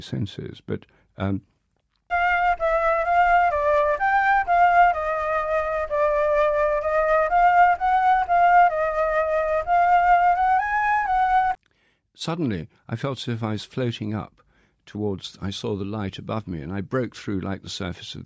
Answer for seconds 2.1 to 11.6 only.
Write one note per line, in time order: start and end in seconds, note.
2.10 2.57 F5
2.59 3.04 E5
3.04 3.50 F5
3.50 3.98 D5
3.98 4.46 G5
4.46 4.93 F5
4.93 5.87 D#5
5.89 6.81 D5
6.81 7.28 D#5
7.29 7.76 F5
7.77 8.25 F#5
8.27 8.69 F5
8.69 9.63 D#5
9.65 10.35 F5
10.35 10.58 F#5
10.58 11.05 G#5
11.05 11.53 F#5